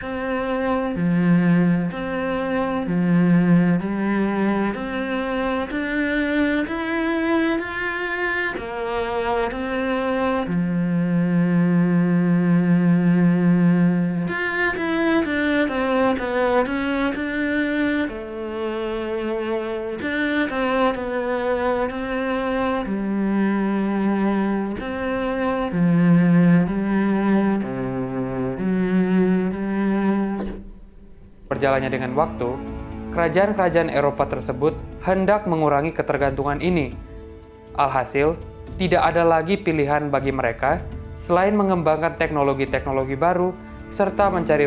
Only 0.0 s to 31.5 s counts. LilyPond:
\new Staff \with { instrumentName = "cello" } { \time 4/4 \tempo 4 = 63 c'4 f4 c'4 f4 | g4 c'4 d'4 e'4 | f'4 ais4 c'4 f4~ | f2. f'8 e'8 |
d'8 c'8 b8 cis'8 d'4 a4~ | a4 d'8 c'8 b4 c'4 | g2 c'4 f4 | g4 c4 fis4 g4 | }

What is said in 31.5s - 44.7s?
berjalannya dengan waktu, kerajaan-kerajaan Eropa tersebut hendak mengurangi ketergantungan ini. Alhasil, tidak ada lagi pilihan bagi mereka selain mengembangkan teknologi-teknologi baru serta mencari